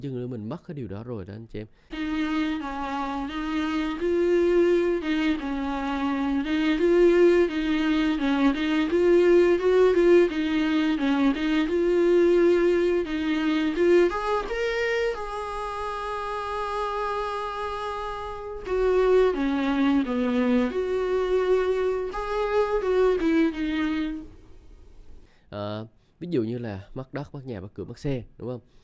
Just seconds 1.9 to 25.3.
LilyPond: \new Staff \with { instrumentName = "viola" } { \time 4/4 \tempo 4 = 86 dis'4 cis'4 dis'4 f'4~ | f'8 dis'8 cis'4. dis'8 f'4 | dis'4 cis'8 dis'8 f'4 fis'8 f'8 | dis'4 cis'8 dis'8 f'2 |
dis'4 f'8 gis'8 ais'4 gis'4~ | gis'1 | fis'4 cis'4 b4 fis'4~ | fis'4 gis'4 fis'8 e'8 dis'4 | }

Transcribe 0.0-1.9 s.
chừng như mình mất cái điều đó rồi đó anh chị em.